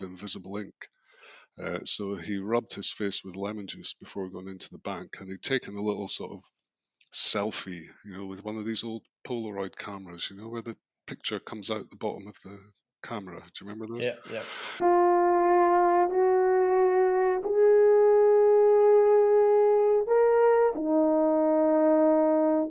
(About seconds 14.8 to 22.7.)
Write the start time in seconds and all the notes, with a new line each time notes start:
14.80 F4
16.09 F#4
17.43 G#4
20.07 A#4
20.75 D#4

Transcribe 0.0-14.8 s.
invisible ink. Uh, so he rubbed his face with lemon juice before going into the bank, and he'd taken a little sort of selfie, you know, with one of these old Polaroid cameras, you know, where the picture comes out the bottom of the camera. Do you remember those? Yeah, yeah.